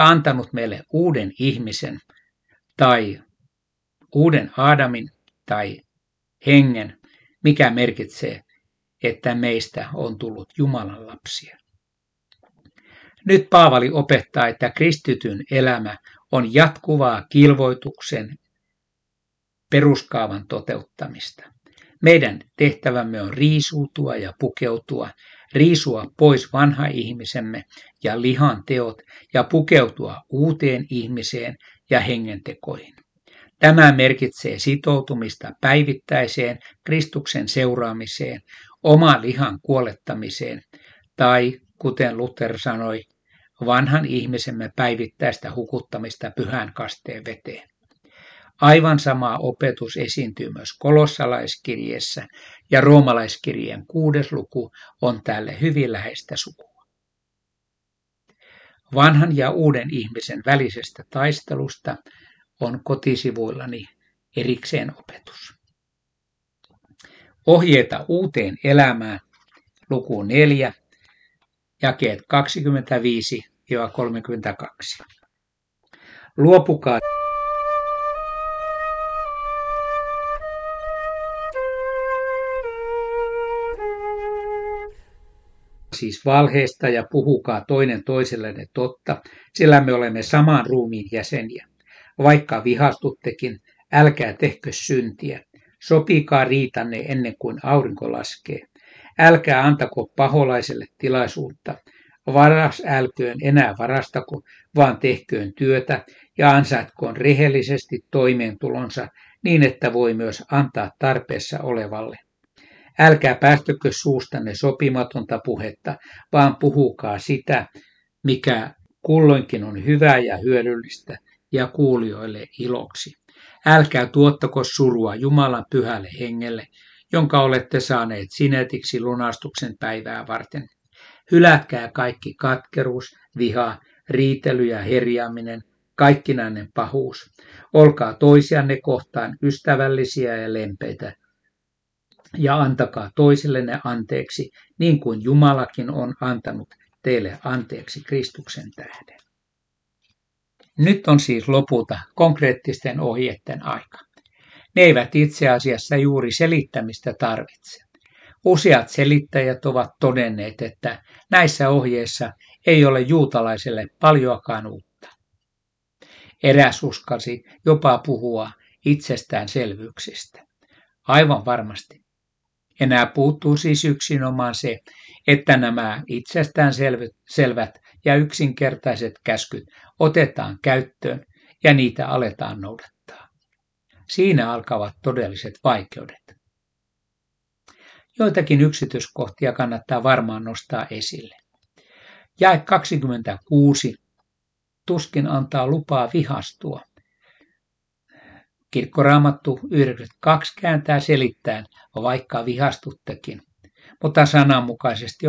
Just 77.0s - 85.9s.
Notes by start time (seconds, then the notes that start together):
77.00 D5
78.13 D#5
79.25 D5
80.39 D#5
81.54 C5
82.62 A#4
83.77 G#4